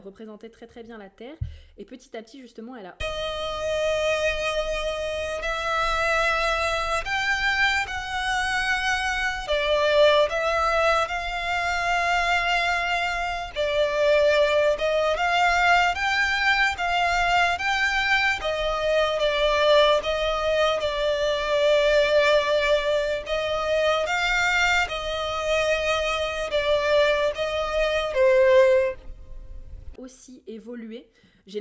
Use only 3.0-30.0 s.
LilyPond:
\new Staff \with { instrumentName = "violin" } { \time 4/4 \tempo 4 = 74 dis''2. e''4~ | e''4 g''4 fis''2 | d''4 e''4 f''2~ | f''4 d''4. dis''8 f''4 |
g''4 f''4 g''4 dis''4 | d''4 dis''4 d''2~ | d''4 dis''4 f''4 dis''4~ | dis''4 d''4 dis''4 c''4 | }